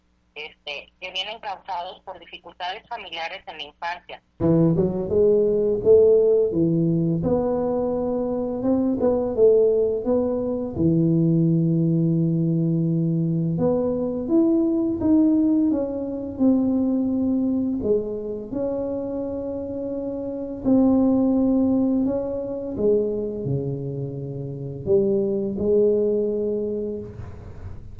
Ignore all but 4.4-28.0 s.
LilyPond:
\new Staff \with { instrumentName = "tuba" } { \time 4/4 \tempo 4 = 85 e8 fis8 gis4 a4 e4 | b2 c'8 b8 a4 | b4 e2.~ | e4 b4 e'4 dis'4 |
cis'4 c'2 gis4 | cis'2. c'4~ | c'4 cis'4 gis4 cis4~ | cis4 g4 gis2 | }